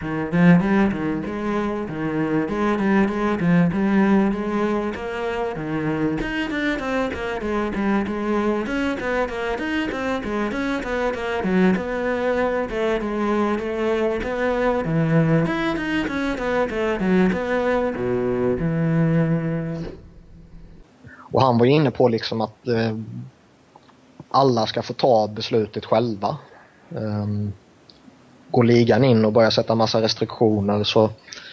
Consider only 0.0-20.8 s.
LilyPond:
\new Staff \with { instrumentName = "cello" } { \time 4/4 \tempo 4 = 97 dis8 f8 g8 dis8 gis4 dis4 | gis8 g8 gis8 f8 g4 gis4 | ais4 dis4 dis'8 d'8 c'8 ais8 | gis8 g8 gis4 cis'8 b8 ais8 dis'8 |
c'8 gis8 cis'8 b8 ais8 fis8 b4~ | b8 a8 gis4 a4 b4 | e4 e'8 dis'8 cis'8 b8 a8 fis8 | b4 b,4 e2 | }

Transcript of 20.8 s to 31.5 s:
Och han var inne på liksom att eh, alla ska få ta beslutet själva. Um, går ligan in och börjar sätta massa restriktioner så